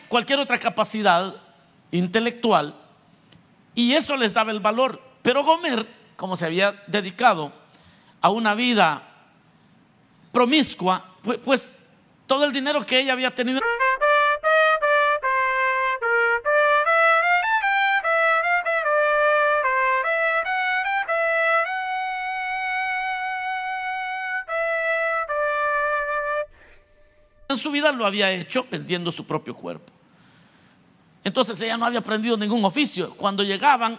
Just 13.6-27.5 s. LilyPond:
\new Staff \with { instrumentName = "trumpet" } { \time 4/4 \tempo 4 = 149 ais'8 c''8 d''4 dis''4 d''4 | c''2 ais'4 d''4 | e''4 f''8 a''8 g''4 e''4 | f''8 e''8 d''2 c''4 |
e''4 fis''4 g''8 e''4. | fis''1~ | fis''2. e''4~ | e''4 d''2. | }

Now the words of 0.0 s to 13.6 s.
cualquier otra capacidad intelectual y eso les daba el valor. Pero Gomer, como se había dedicado a una vida promiscua, pues, todo el dinero que ella había tenido